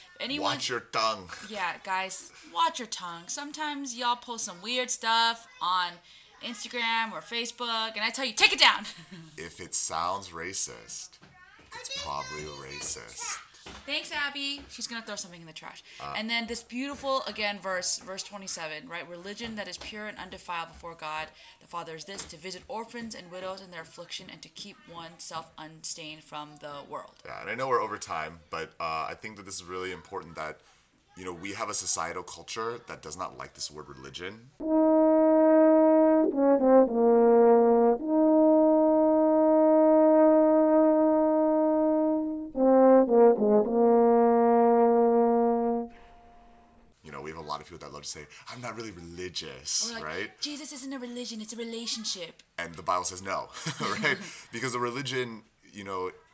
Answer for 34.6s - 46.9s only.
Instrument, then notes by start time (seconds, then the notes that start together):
horn
34.60 D#4
36.31 C#4
36.58 C4
36.86 A#3
37.99 D#4
42.54 C4
43.07 A#3
43.37 G#3
43.64 A#3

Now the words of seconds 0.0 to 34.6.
Anyone, Watch your tongue." yeah, guys, watch your tongue. Sometimes y'all post some weird stuff on Instagram or Facebook, and I tell you, take it down. If it sounds racist, it's probably racist. Thanks, Abby. She's gonna throw something in the trash. Uh. and then this beautiful again verse, verse twenty-seven, right? Religion that is pure and undefiled before God, the Father is this: to visit orphans and widows in their affliction, and to keep oneself unstained from the world. Yeah, and I know we're over time, but uh, I think that this is really important that, you know, we have a societal culture that does not like this word religion.